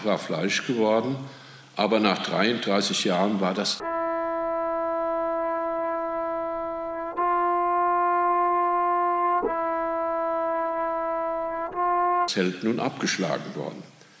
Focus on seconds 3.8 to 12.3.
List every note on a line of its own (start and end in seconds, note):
3.80 7.16 E4
7.16 9.42 F4
9.45 11.71 E4
11.71 12.28 F4